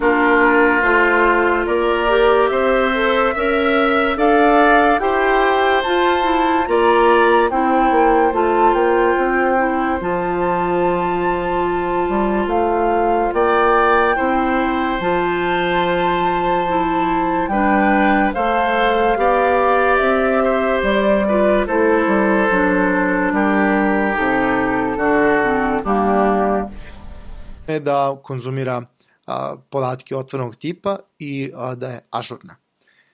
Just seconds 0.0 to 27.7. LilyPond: <<
  \new Staff \with { instrumentName = "flute" } { \time 4/4 \tempo 4 = 72 ais'4 c''4 d''4 e''4~ | e''4 f''4 g''4 a''4 | ais''4 g''4 a''8 g''4. | a''2. f''4 |
g''2 a''2~ | a''4 g''4 f''2 | e''4 d''4 c''2 | ais'4 a'2 g'4 | }
  \new Staff \with { instrumentName = "oboe" } { \time 4/4 f'2 ais'4 c''4 | e''4 d''4 c''2 | d''4 c''2.~ | c''1 |
d''4 c''2.~ | c''4 b'4 c''4 d''4~ | d''8 c''4 b'8 a'2 | g'2 fis'4 d'4 | }
  \new Staff \with { instrumentName = "clarinet" } { \time 4/4 d'4 f'4. g'4 a'8 | ais'4 a'4 g'4 f'8 e'8 | f'4 e'4 f'4. e'8 | f'1~ |
f'4 e'4 f'2 | e'4 d'4 a'4 g'4~ | g'4. f'8 e'4 d'4~ | d'4 dis'4 d'8 c'8 ais4 | }
  \new Staff \with { instrumentName = "bassoon" } { \time 4/4 ais4 a4 ais4 c'4 | cis'4 d'4 e'4 f'4 | ais4 c'8 ais8 a8 ais8 c'4 | f2~ f8 g8 a4 |
ais4 c'4 f2~ | f4 g4 a4 b4 | c'4 g4 a8 g8 fis4 | g4 c4 d4 g4 | }
>>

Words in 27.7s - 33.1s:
je da konzumira a, podatke otvornog tipa i a, da je ažurna.